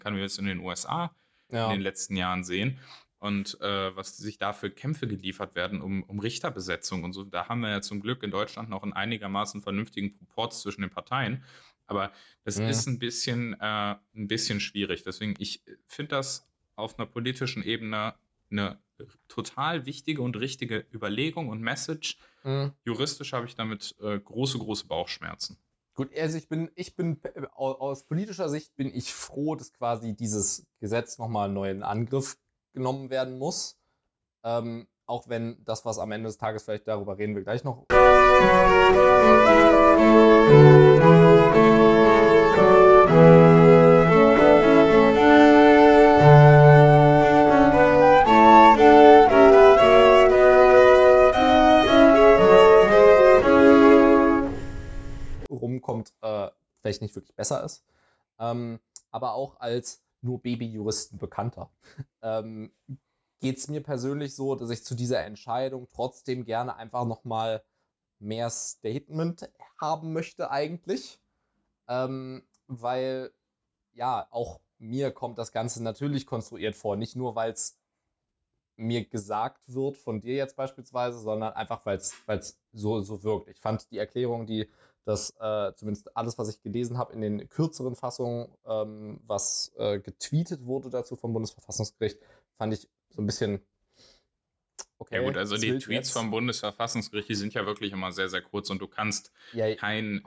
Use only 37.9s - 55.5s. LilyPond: <<
  \new Staff \with { instrumentName = "flute" } { \time 4/4 \tempo 4 = 116 d''4 cis''4 d''4 e''8 d''8 | cis''4 b'2 cis''4~ | cis''4 d''4 e''2~ | e''2 fis''2~ |
fis''2.~ fis''8 g''8 | a''4 fis''4 e''2 | dis''2 fis''4 e''4 | dis''2 cis''2 | }
  \new Staff \with { instrumentName = "violin" } { \time 4/4 b'4. ais'8 b'2 | a'2 gis'4 a'4~ | a'2 gis'2 | a'1~ |
a'2. b'4 | cis''4 a'4 ais'8 b'8 cis''4 | b'2 dis''4. cis''8~ | cis''4 c''4 gis'2 | }
  \new Staff \with { instrumentName = "horn" } { \time 4/4 fis'2. e'4~ | e'4 fis'4 e'2~ | e'4 fis'4 b2 | cis'8 d'8 e'8 cis'8 d'2~ |
d'1 | e'4 d'4 g'4 fis'4~ | fis'2 dis'4 e'8 gis'8 | a'4 gis'8 fis'8 e'2 | }
  \new Staff \with { instrumentName = "double bass" } { \time 4/4 b4 fis4 b8 a8 gis4 | a4 d4 e4 a4 | gis4 fis4 e2 | a8 b8 cis'8 a8 d'2 |
d2 d'8 cis'8 b4 | a4 d'4 cis'8 b8 ais4 | b2 c'4 cis'4 | fis4 gis4 cis'2 | }
>>